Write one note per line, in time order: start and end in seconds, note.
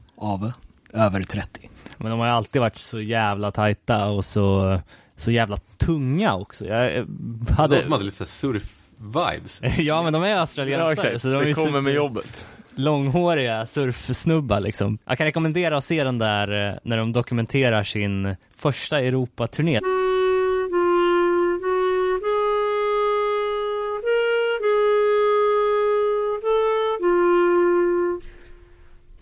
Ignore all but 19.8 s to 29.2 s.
19.80 20.69 F#4
20.69 21.59 F4
21.59 22.19 F#4
22.20 24.00 G#4
24.02 24.59 A#4
24.59 26.39 G#4
26.41 26.99 A4
26.99 28.19 F4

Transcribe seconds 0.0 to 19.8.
av över 30. Men de har ju alltid varit så jävla tajta och så, så jävla tunga också. Jag eh, hade... De som hade lite såhär surf-vibes. ja, men de är Ja, australiensare. exakt. så de Det kommer med jobbet. långhåriga surfsnubbar liksom. Jag kan rekommendera att se den där eh, när de dokumenterar sin första Europaturné.